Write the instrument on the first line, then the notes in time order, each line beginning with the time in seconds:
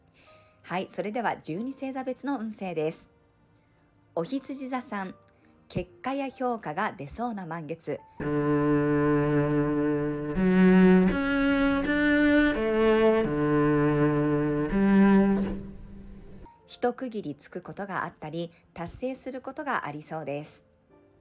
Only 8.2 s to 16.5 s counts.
cello
8.20 D3
10.35 F#3
11.11 C#4
11.85 D4
12.54 A3
13.24 D3
14.71 G3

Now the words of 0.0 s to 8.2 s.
はいそれでは12星座別の運勢です。お羊座さん結果や評価が出そうな満月。